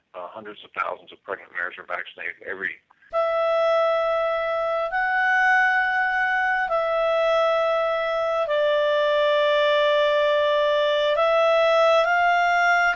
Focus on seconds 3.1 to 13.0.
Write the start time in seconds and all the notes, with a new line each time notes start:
3.12 E5
4.90 F#5
6.68 E5
8.47 D5
11.16 E5
12.05 F5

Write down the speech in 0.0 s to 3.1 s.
Uh, hundreds of thousands of pregnant mares are vaccinated every